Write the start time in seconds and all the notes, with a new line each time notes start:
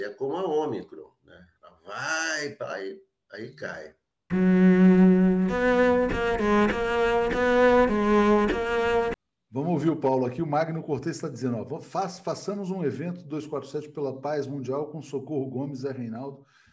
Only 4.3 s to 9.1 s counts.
4.31 F#3
5.49 B3
6.12 A#3
6.39 G#3
6.71 A#3
7.33 B3
7.88 G#3
8.51 A#3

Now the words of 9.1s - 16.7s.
Vamos ouvir o Paulo aqui. O Magno Cortes está dizendo: ó, façamos um evento 247 pela paz mundial com Socorro Gomes, Zé Reinaldo